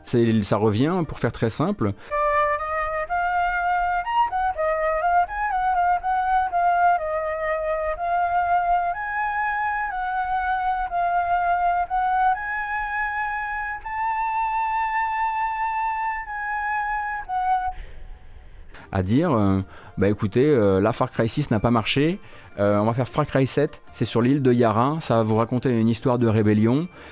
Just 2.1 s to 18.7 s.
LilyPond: \new Staff \with { instrumentName = "flute" } { \time 4/4 \tempo 4 = 123 d''4 dis''4 f''2 | ais''8 fis''8 dis''4 f''8 gis''8 fis''8 f''8 | fis''4 f''4 dis''2 | f''2 gis''2 |
fis''2 f''2 | fis''4 gis''2. | a''1~ | a''4 gis''2 fis''4 | }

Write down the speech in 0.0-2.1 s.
ça revient, pour faire très simple,